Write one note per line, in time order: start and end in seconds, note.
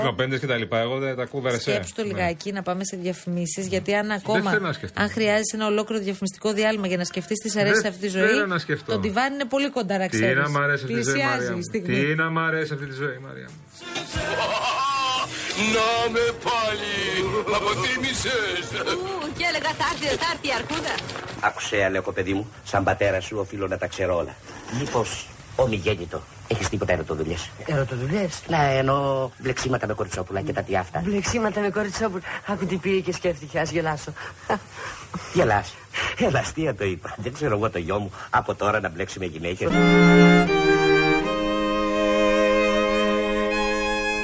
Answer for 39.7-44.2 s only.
39.70 40.45 F3
39.70 40.46 D4
39.70 40.47 G#4
39.70 40.46 F5
40.45 41.21 D#3
40.45 44.24 D#4
40.45 41.22 G4
40.45 41.22 G5
41.22 44.24 G#3
41.22 44.24 C5
41.22 43.50 D#5
43.50 44.24 G#5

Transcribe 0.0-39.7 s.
τις κλοπέντε και τα λοιπά. Εγώ δεν τα ακούω βερεσέ. Σκέψου το Ναι. λιγάκι να πάμε σε διαφημίσεις. Γιατί αν ακόμα. θέλω να σκεφτώ. αν χρειάζεσαι ένα ολόκληρο διαφημιστικό διάλειμμα για να σκεφτείς τι αρέσει Δεν σε αυτή τη ζωή. θέλω να σκεφτώ. Το τιβάνι είναι πολύ κοντά, να Τι ξέρεις. να μ' αρέσει αυτή τη ζωή, Μαρία Πλησιάζει μου. η στιγμή. Τι να μ' αρέσει αυτή τη ζωή, Μαρία μου. Να με πάλι, αποτίμησες. Και έλεγα θα έρθει, θα έρθει η αρκούδα. Άκουσε, Αλέκο, παιδί μου, σαν πατέρα σου οφείλω να τα ξέρω όλα. Μήπως ομιγέννητο. Έχεις τίποτα ερωτοδουλειές. Ερωτοδουλειές; Να εννοώ μπλεξίματα με κοριτσόπουλα και τα τι αυτά. Μπλεξίματα με κοριτσόπουλ. Άκου τι πήγε και σκέφτηκε, ας γελάσω. Γελάς. Ελαστία το είπα. Δεν ξέρω εγώ το γιο μου από τώρα να μπλέξει με γυναίκες.